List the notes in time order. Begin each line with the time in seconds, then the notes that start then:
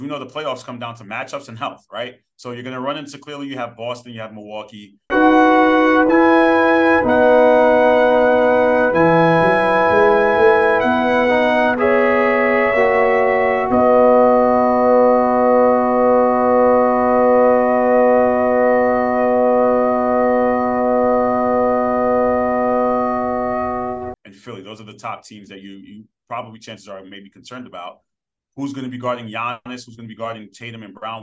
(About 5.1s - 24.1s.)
5.10 D#4 F#4 B4 F#5
6.06 E4 G#5
7.02 B3 D#4 F#5
8.92 E3 E4 G#5
9.41 F#3
9.90 G#3
10.36 A3
10.80 B3 F#5
11.28 D#4
11.78 G#4 C#5 E5
12.73 A#3 F#4
13.70 B3 B4 D#5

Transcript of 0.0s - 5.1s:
we know the playoffs come down to matchups and health, right? So you're going to run into clearly you have Boston, you have Milwaukee,